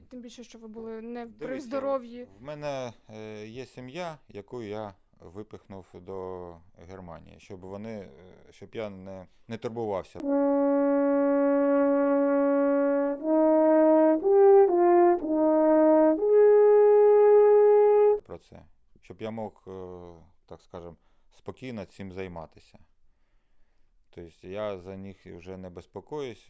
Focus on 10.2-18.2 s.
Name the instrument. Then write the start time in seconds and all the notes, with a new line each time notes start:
horn
10.20 C#4
13.19 D#4
14.21 G4
14.67 F4
15.21 D#4
16.17 G#4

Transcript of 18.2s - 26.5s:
про це, щоб я мог, так скажем, спокійно цим займатися. Тобто я за них вже не безпокоюсь,